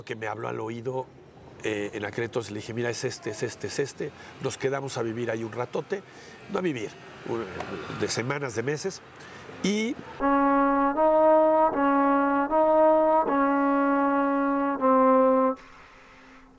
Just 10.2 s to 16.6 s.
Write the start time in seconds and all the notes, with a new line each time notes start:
10.20 C#4
10.95 D#4
11.72 C#4
12.49 D#4
13.28 C#4
14.79 C4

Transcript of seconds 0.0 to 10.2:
que me habló al oído. eh, en aquel entonces le dije, mira, es este, es este, es este. Nos quedamos a vivir ahí un ratote, no a vivir, de semanas, de meses. Y